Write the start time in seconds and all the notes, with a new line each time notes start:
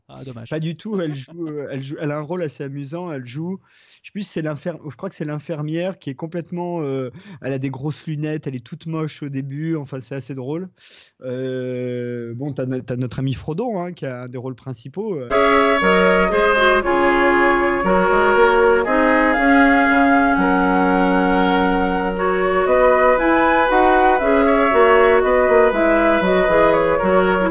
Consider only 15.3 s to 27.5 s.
15.30 C#4 G#4 C#5 E5
15.81 F#3 A#4 D#5
16.29 G#3 G#4 C5
16.56 F#4
16.81 C#3 F4 G#4 C#5
17.83 F#3 F#4 A#4
18.10 G#3
18.35 A#3
18.84 C4 D#4 G#4 D#5
19.33 C#4 F5
19.89 C#3
20.34 F#3 A#4 F#5
22.15 F#4 C#5
22.65 B3 B4 D#5
23.17 E4 G#5
23.67 D#4 F#4 F#5
24.18 C#4 G#4 E5
24.45 C#5
24.70 A#3 F#4
25.21 B3 B4 D#5
25.48 A#3
25.71 G#3 E4 E5
26.20 F#3 F#4 D#5
26.47 E3 G#4
26.73 C#5
26.98 F#3 F#4 A#4
27.40 E4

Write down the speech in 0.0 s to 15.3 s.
Ah dommage. Pas du tout. Elle joue, euh, elle joue, elle a un rôle assez amusant. Elle joue, je sais plus, si c'est. Je crois que c'est l'infirmière qui est complètement. euh, elle a des grosses lunettes. Elle est toute moche au début. Enfin, c'est assez drôle. Euh, bon, t'as, t'as notre ami Frodon hein, qui a un des rôles principaux, euh,